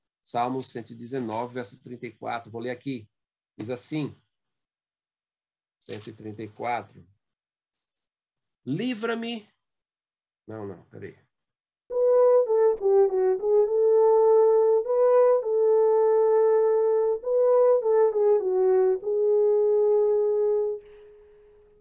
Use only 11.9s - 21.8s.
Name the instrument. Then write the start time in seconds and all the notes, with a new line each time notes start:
horn
11.90 B4
12.46 A4
12.80 G4
13.09 F#4
13.39 G#4
13.66 A4
14.84 B4
15.42 A4
17.22 B4
17.82 A4
18.12 G#4
18.39 F#4
19.02 G#4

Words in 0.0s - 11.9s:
Salmo 119, verso 34. Vou ler aqui. Diz assim: 134. Livra-me. Não, não, peraí.